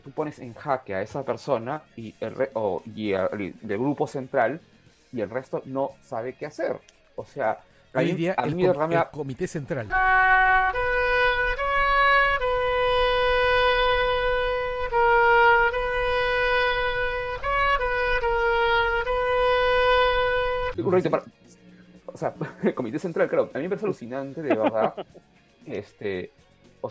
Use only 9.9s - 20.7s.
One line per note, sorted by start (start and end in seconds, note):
9.90 10.73 F#4
10.73 11.56 B4
11.57 12.40 C#5
12.40 14.90 B4
14.91 15.71 A#4
15.71 17.38 B4
17.42 17.79 C#5
17.79 18.21 B4
18.21 19.04 A#4
19.05 20.72 B4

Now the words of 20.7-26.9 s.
¿no? un ratito para- O sea, el comité central, claro, a mí me parece alucinante, de verdad. este, o